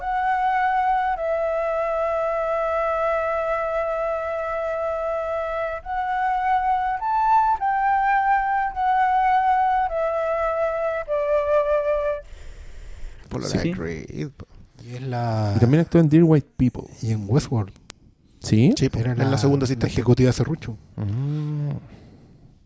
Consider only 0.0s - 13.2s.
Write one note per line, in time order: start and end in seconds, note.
0.00 1.15 F#5
1.15 5.81 E5
5.82 6.98 F#5
6.99 7.57 A5
7.59 8.72 G5
8.72 9.88 F#5
9.88 11.04 E5
11.07 12.23 D5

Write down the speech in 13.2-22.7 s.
la Sí, de sí. Creed. Y es la. Y también actúa en Dear White People. Y en Westworld. ¿Sí? Sí, Era en la, segunda la asistente. ejecutiva Serrucho. Mm.